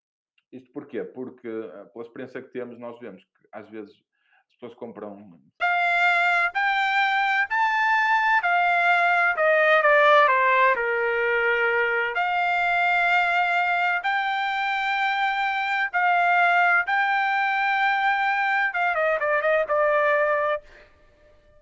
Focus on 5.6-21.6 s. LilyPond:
\new Staff \with { instrumentName = "trumpet" } { \time 4/4 \tempo 4 = 128 f''2 g''2 | a''2 f''2 | dis''4 d''4 c''4 ais'4~ | ais'2 f''2~ |
f''2 g''2~ | g''2 f''2 | g''1 | f''8 dis''8 d''8 dis''8 d''2 | }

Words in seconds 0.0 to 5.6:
Isto porquê? Porque, eh, pela experiência que temos, nós vemos que às vezes as pessoas compram,